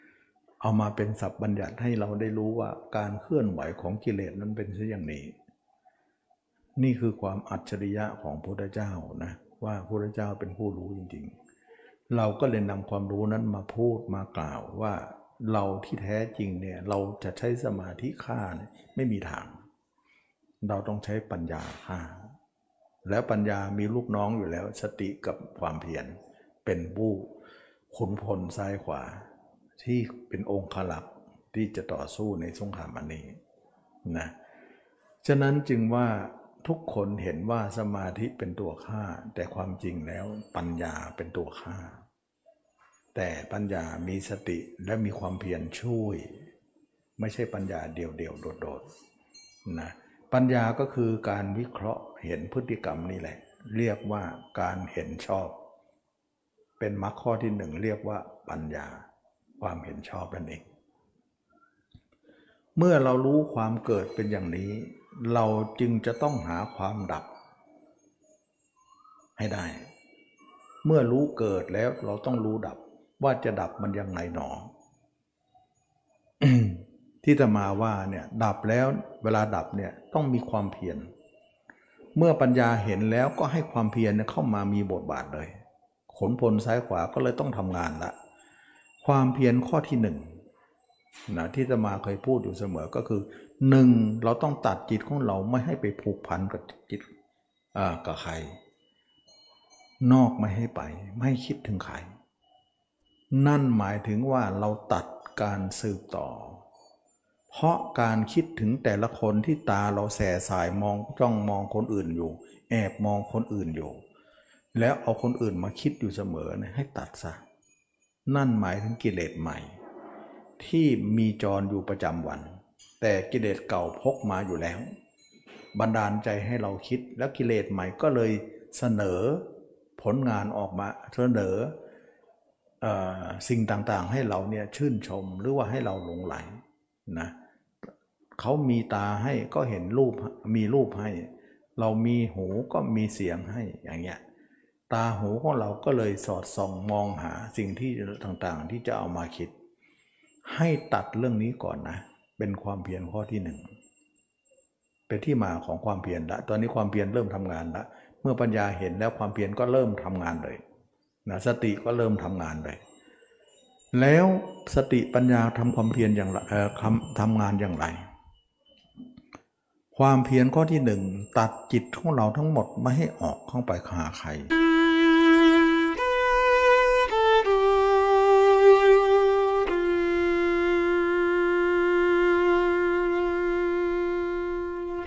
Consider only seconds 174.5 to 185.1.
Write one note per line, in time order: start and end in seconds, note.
174.50 175.95 E4
175.97 177.08 B4
177.10 177.45 A4
177.45 179.67 G4
179.68 185.05 F4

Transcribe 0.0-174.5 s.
เอามาเป็นศัพท์บัญญัติให้เราได้รู้ว่าการเคลื่อนไหวของกิเลสนั้นเป็นเช่นอย่างนี้นี่คือความอัจฉริยะของพระพุทธเจ้านะว่าพระพุทธเจ้าเป็นผู้รู้จริงๆ เราก็เลยนำความรู้นั้นมาพูดมากล่าวว่าเราที่แท้จริงเนี่ยเราจะใช้สมาธิฆ่าไม่มีทางเราต้องใช้ปัญญาฆ่าแล้วปัญญามีลูกน้องอยู่แล้วสติกับความเพียรเป็นบู้ขุนพลซ้ายขวาที่เป็นองค์ขลักที่จะต่อสู้ในสงครามอันนี้นะฉะนั้นจึงว่าทุกคนเห็นว่าสมาธิเป็นตัวฆ่าแต่ความจริงแล้วปัญญาเป็นตัวฆ่าแต่ปัญญามีสติและมีความเพียรช่วยไม่ใช่ปัญญาเดี่ยวๆโดดๆนะปัญญาก็คือการวิเคราะห์เห็นพฤติกรรมนี่แหละเรียกว่าการเห็นชอบเป็นมรรคข้อที่หนึ่งเรียกว่าปัญญาความเห็นชอบนั่นเองเมื่อเรารู้ความเกิดเป็นอย่างนี้เราจึงจะต้องหาความดับให้ได้เมื่อรู้เกิดแล้วเราต้องรู้ดับว่าจะดับมันยังไงหนอที่จะมาว่าเนี่ยดับแล้วเวลาดับเนี่ยต้องมีความเพียรเมื่อปัญญาเห็นแล้วก็ให้ความเพียรเข้ามามีบทบาทเลยขนพลซ้ายขวาก็เลยต้องทำงานละความเพียรข้อที่หนึ่งนะที่จะมาเคยพูดอยู่เสมอก็คือหนึ่งเราต้องตัดจิตของเราไม่ให้ไปผูกพันกับจิตกับใครนอกไม่ให้ไปไม่คิดถึงใครนั่นหมายถึงว่าเราตัดการสืบต่อเพราะการคิดถึงแต่ละคนที่ตาเราแสสายมองจ้องมองคนอื่นอยู่แอบมองคนอื่นอยู่แล้วเอาคนอื่นมาคิดอยู่เสมอให้ตัดซะนั่นหมายถึงกิเลสใหม่ที่มีจรอยู่ประจำวันแต่กิเลสเก่าพกมาอยู่แล้วบันดาลใจให้เราคิดแล้วกิเลสใหม่ก็เลยเสนอผลงานออกมาเสนอสิ่งต่างๆ ให้เราเนี่ยชื่นชมหรือว่าให้เราหลงไหลนะเขามีตาให้ก็เห็นรูปมีรูปให้เรามีหูก็มีเสียงให้อย่างเงี้ยตาหูของเราก็เลยสอดส่องมองหาสิ่งที่ต่างๆ ที่จะเอามาคิดให้ตัดเรื่องนี้ก่อนนะเป็นความเพียรข้อที่หนึ่งเป็นที่มาของความเพียรละตอนนี้ความเพียรเริ่มทำงานละเมื่อปัญญาเห็นแล้วความเพียรก็เริ่มทำงานเลยนะสติก็เริ่มทำงานเลยแล้วสติปัญญาทำความเพียรอย่างไรทำงานอย่างไรความเพียรข้อที่หนึ่งตัดจิตของเราทั้งหมดไม่ให้ออกเข้าไปหาใคร